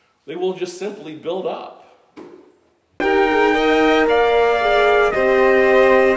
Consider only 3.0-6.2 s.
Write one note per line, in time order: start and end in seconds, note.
3.00 4.07 D#4
3.00 3.28 G4
3.00 3.54 A#4
3.00 4.05 G5
3.31 3.53 G#4
3.53 4.58 A#4
3.53 4.07 D#5
4.07 5.12 A#3
4.07 5.13 D5
4.07 5.11 F5
4.61 5.12 G#4
5.11 6.16 C4
5.11 6.16 G4
5.11 6.16 C5
5.11 6.16 D#5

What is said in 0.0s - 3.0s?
they will just simply build up.